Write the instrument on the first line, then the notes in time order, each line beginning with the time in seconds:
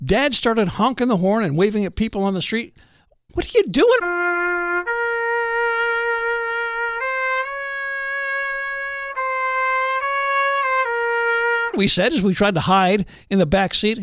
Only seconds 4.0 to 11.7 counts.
trumpet
4.00 F4
4.86 A#4
7.00 C5
7.43 C#5
9.15 C5
10.00 C#5
10.63 C5
10.84 A#4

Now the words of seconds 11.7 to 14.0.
We said as we tried to hide in the back seat.